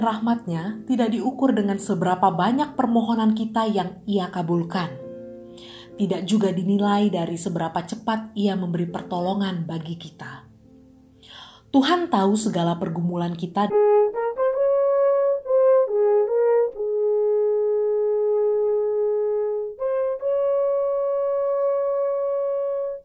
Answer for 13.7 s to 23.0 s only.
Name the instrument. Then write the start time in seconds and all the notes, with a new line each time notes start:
horn
13.70 G#4
14.13 A#4
14.36 C5
14.53 C#5
15.44 C5
15.87 G#4
16.27 A#4
16.75 G#4
19.78 C5
20.19 C#5